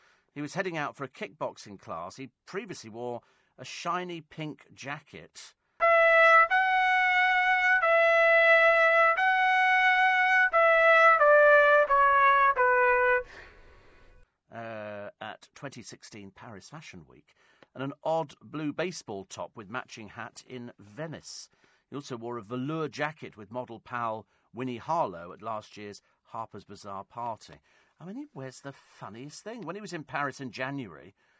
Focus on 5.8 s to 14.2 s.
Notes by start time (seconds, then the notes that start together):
5.80 E5
6.50 F#5
7.81 E5
9.16 F#5
10.52 E5
11.19 D5
11.88 C#5
12.56 B4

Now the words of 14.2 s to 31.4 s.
uh, at 2016 Paris Fashion Week and an odd blue baseball top with matching hat in Venice. He also wore a velour jacket with model pal Winnie Harlow at last year's Harper's Bazaar party. I mean, he wears the funniest thing. When he was in Paris in January,